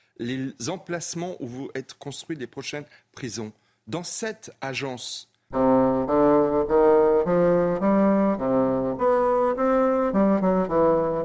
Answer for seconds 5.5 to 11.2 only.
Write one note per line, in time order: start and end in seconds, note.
5.52 6.06 C3
6.06 6.64 D3
6.68 7.24 D#3
7.24 7.80 F3
7.80 8.37 G3
8.37 8.95 C3
8.97 9.55 B3
9.55 10.12 C4
10.12 10.40 G3
10.40 10.67 F#3
10.67 11.25 E3